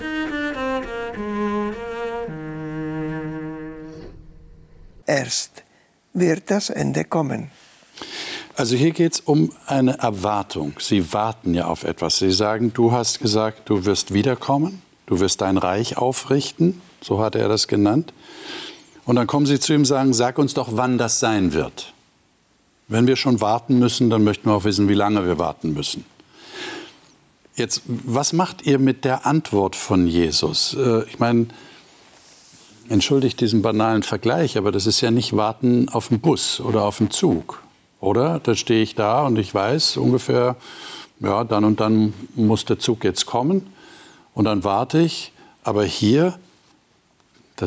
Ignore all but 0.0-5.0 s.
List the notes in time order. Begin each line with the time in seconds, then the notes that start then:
0.00 D#4
0.29 D4
0.54 C4
0.83 A#3
1.16 G#3
1.73 A#3
2.28 D#3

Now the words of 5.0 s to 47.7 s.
erst wird das Ende kommen. Also hier geht es um eine Erwartung. Sie warten ja auf etwas. Sie sagen, du hast gesagt, du wirst wiederkommen, du wirst dein Reich aufrichten, so hat er das genannt. Und dann kommen sie zu ihm und sagen, sag uns doch, wann das sein wird. Wenn wir schon warten müssen, dann möchten wir auch wissen, wie lange wir warten müssen. Jetzt, was macht ihr mit der Antwort von Jesus? Äh, ich meine, entschuldigt diesen banalen Vergleich, aber das ist ja nicht Warten auf den Bus oder auf den Zug, oder? Da stehe ich da und ich weiß ungefähr, ja, dann und dann muss der Zug jetzt kommen und dann warte ich. Aber hier, da